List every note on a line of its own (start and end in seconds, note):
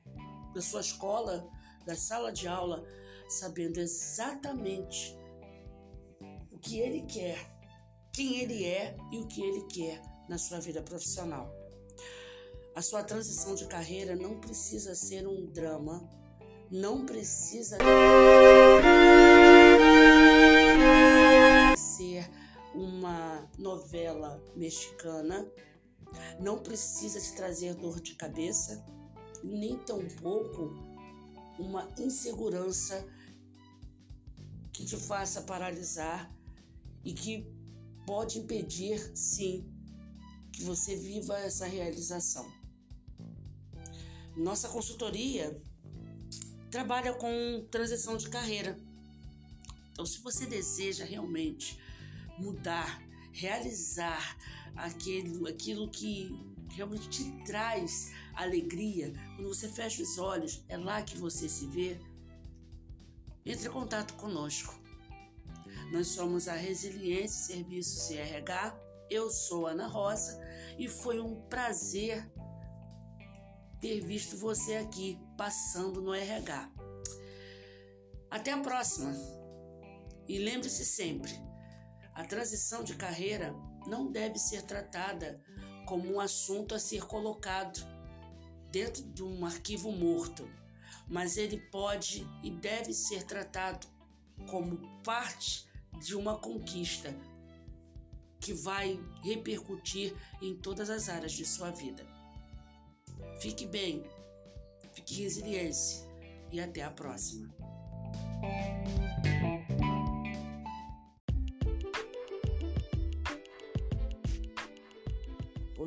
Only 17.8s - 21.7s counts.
17.80 18.78 C4
17.80 18.81 G4
17.80 18.80 C5
17.80 18.82 D#5
18.80 19.77 D4
18.80 19.78 F4
18.80 20.77 A#4
18.80 19.78 F5
19.77 20.75 D#4
19.77 21.75 D#4
19.77 20.77 G5
20.75 21.74 C4
20.75 21.75 C5
20.75 21.75 G#5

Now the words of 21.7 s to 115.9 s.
ser uma novela mexicana, não precisa te trazer dor de cabeça, nem tampouco uma insegurança que te faça paralisar e que pode impedir, sim, que você viva essa realização. Nossa consultoria trabalha com transição de carreira. Então, se você deseja realmente mudar, realizar aquilo, aquilo que realmente te traz alegria, quando você fecha os olhos, é lá que você se vê, entre em contato conosco. Nós somos a Resiliência Serviços CRH. Eu sou Ana Rosa e foi um prazer ter visto você aqui passando no RH. Até a próxima! E lembre-se sempre: a transição de carreira não deve ser tratada como um assunto a ser colocado dentro de um arquivo morto, mas ele pode e deve ser tratado como parte de uma conquista que vai repercutir em todas as áreas de sua vida. Fique bem, fique resiliente e até a próxima. Bom